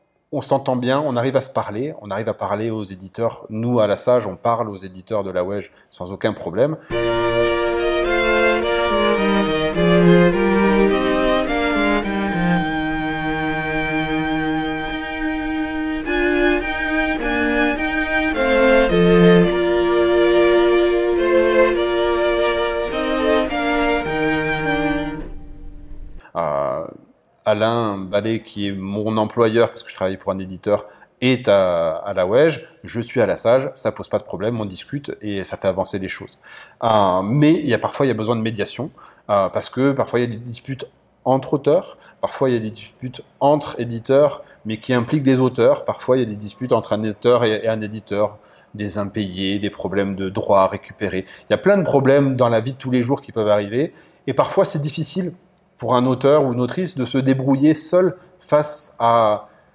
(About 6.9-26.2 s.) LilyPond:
<<
  \new Staff \with { instrumentName = "violin" } { \time 4/4 \tempo 4 = 105 d''4. dis''8 f''4 d''4 | dis''4 d''8 c''8 ais'4 dis''4 | f''4 g''2.~ | g''1 |
gis''4 g''4 gis''4 g''4 | f''4 dis''4 d''2~ | d''4 c''4 d''2 | dis''4 f''4 g''2 | }
  \new Staff \with { instrumentName = "violin" } { \time 4/4 ais'2 c''4 ais'4~ | ais'4 gis'4 g'2 | ais'1~ | ais'1~ |
ais'1 | c''4 a'4 ais'2~ | ais'4 c''4 ais'2~ | ais'8 a'8 ais'2. | }
  \new Staff \with { instrumentName = "viola" } { \time 4/4 f'1 | dis'4 f'4. dis'4. | d'4 dis'2.~ | dis'1 |
f'4 dis'4 ais4 dis'4 | c'4 f'2.~ | f'1 | dis'4 d'4 dis'4 d'4 | }
  \new Staff \with { instrumentName = "cello" } { \time 4/4 ais,4 ais4 a4 ais8 gis8 | g8 dis8 f4 g4 c'4 | ais8 gis8 g8 f8 dis2~ | dis2 dis'2 |
d'4 dis'4 d'4 dis'4 | a4 f4 ais2~ | ais4 a4 ais2 | c'4 ais4 dis2 | }
>>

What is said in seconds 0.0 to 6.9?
on s'entend bien, on arrive à se parler, on arrive à parler aux éditeurs. Nous, à la Sage, on parle aux éditeurs de la WEJ sans aucun problème.